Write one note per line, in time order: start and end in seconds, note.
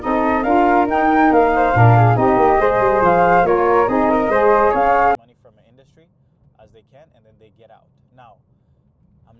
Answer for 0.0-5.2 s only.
0.00 0.44 C4
0.00 0.43 D#4
0.00 0.43 A4
0.00 0.43 D#5
0.43 0.87 D4
0.43 0.87 F4
0.43 1.50 A#4
0.43 0.86 F5
0.87 1.30 D#4
0.87 1.73 D#4
0.87 1.33 G5
1.30 1.73 A#3
1.30 2.16 F5
1.55 1.77 C5
1.73 2.16 A#2
1.73 2.13 D4
1.73 1.96 A#4
1.96 2.17 G#4
2.13 2.36 C4
2.13 2.56 D#4
2.13 2.60 G4
2.13 3.02 D#5
2.36 2.57 A#3
2.58 2.79 G#3
2.58 3.42 G#4
2.58 3.46 C5
2.79 3.01 G3
3.01 3.42 F3
3.01 3.46 F5
3.42 3.85 A#3
3.42 3.85 F4
3.42 3.88 A#4
3.42 3.87 C#5
3.87 4.28 C4
3.87 4.30 D#4
3.87 4.10 G#4
3.87 4.73 D#5
4.10 4.30 A#4
4.28 4.71 G#3
4.28 5.15 G#4
4.28 4.70 C5
4.70 5.15 C#4
4.70 5.13 C#5
4.70 5.15 F5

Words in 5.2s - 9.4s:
money from an industry as they can, and then they get out. Now, I'm